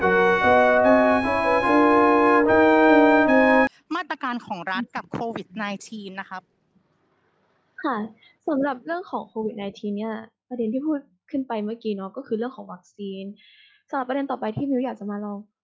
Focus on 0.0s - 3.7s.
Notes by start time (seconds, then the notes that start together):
0.00 F#3 F#4 A#4 F#5
0.40 B3 D#5
0.83 C4 G#5
1.23 C#4 E4 C#5
1.43 B4
1.62 D4 F4 A#4
2.45 D#4 G5
2.88 D4
3.26 C4 C5 G#5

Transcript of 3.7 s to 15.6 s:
มาตรการของรัฐกับโควิด -19 นะครับ ค่ะ สำหรับเรื่องของโควิด -19 เนี่ย ประเด็นที่พูดขึ้นไปเมื่อกี้เนาะ ก็คือเรื่องของวัคซีนสำหรับประเด็นต่อไปที่มิวอยากจะมาลอง